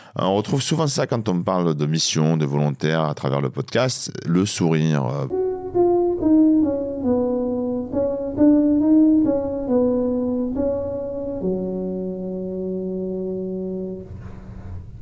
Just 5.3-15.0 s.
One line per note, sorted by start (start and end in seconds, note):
5.30 5.73 F#4
5.74 6.18 F4
6.21 6.62 D#4
6.62 7.03 C#4
7.03 7.90 B3
7.92 8.36 C#4
8.37 8.80 D4
8.80 9.23 D#4
9.24 9.67 C#4
9.67 10.54 B3
10.55 11.41 C#4
11.41 14.02 F#3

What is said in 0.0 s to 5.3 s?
On retrouve souvent ça quand on parle de mission, de volontaires à travers le podcast, le sourire.